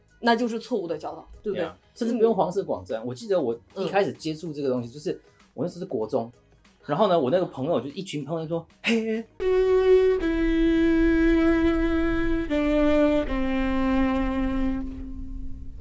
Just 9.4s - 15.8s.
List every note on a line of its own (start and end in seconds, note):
9.40 10.17 F#4
10.20 12.48 E4
12.48 13.25 D4
13.27 14.81 C4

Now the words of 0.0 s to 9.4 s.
那就是错误的教导，对不对？甚至不用黄色广站。我记得我一开始接触这个东西，就是我那时是国中，然后呢，我那个朋友就一群朋友说：“嘿，